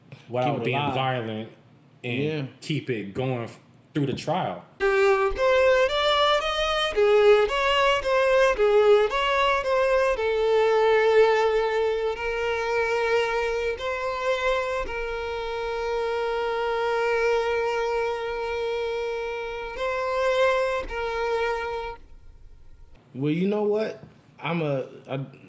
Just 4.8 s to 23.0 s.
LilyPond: \new Staff \with { instrumentName = "violin" } { \time 4/4 \tempo 4 = 112 g'4 c''4 d''4 dis''4 | gis'4 cis''4 c''4 gis'4 | cis''4 c''4 a'2~ | a'4.~ a'16 ais'2~ ais'16~ |
ais'8. c''2 ais'4~ ais'16~ | ais'1~ | ais'1 | c''2 ais'2 | }